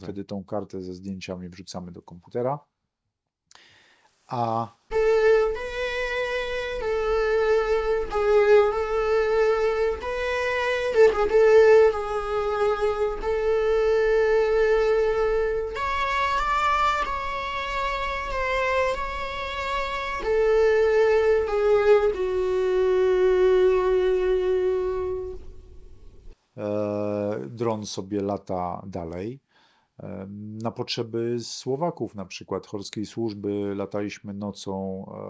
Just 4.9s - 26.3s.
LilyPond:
\new Staff \with { instrumentName = "viola" } { \time 4/4 \tempo 4 = 94 a'4 b'2 a'4~ | a'4 gis'4 a'2 | b'4. a'16 gis'16 a'4 gis'4~ | gis'4 a'2.~ |
a'4 cis''4 d''4 cis''4~ | cis''4 c''4 cis''2 | a'2 gis'4 fis'4~ | fis'1 | }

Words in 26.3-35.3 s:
e, dron sobie lata dalej. E, Na potrzeby Słowaków, na przykład chorskiej służby, lataliśmy nocą